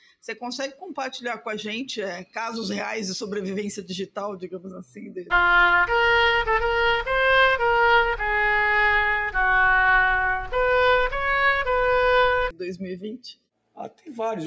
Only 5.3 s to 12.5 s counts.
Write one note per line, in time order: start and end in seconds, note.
5.30 5.87 F4
5.87 6.45 A#4
6.46 6.60 A4
6.60 7.03 A#4
7.06 7.58 C5
7.58 8.16 A#4
8.18 9.32 G#4
9.32 10.48 F#4
10.52 11.09 B4
11.11 11.65 C#5
11.65 12.51 B4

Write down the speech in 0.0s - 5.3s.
Você consegue compartilhar com a gente é, casos reais de sobrevivência digital, digamos assim, de